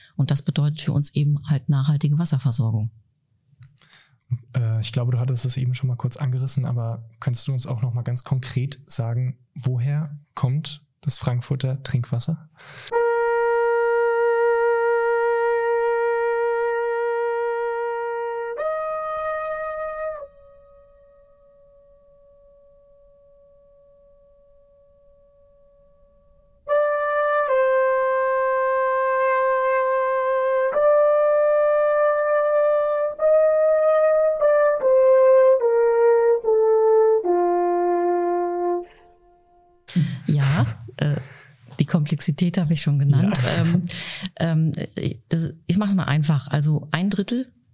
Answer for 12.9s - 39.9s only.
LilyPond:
\new Staff \with { instrumentName = "horn" } { \time 4/4 \tempo 4 = 74 ais'1~ | ais'2. dis''4~ | dis''4 cis''2.~ | cis''1~ |
cis''4 d''4 c''2~ | c''2 d''2~ | d''4 dis''4. d''8 c''4 | ais'4 a'4 f'2 | }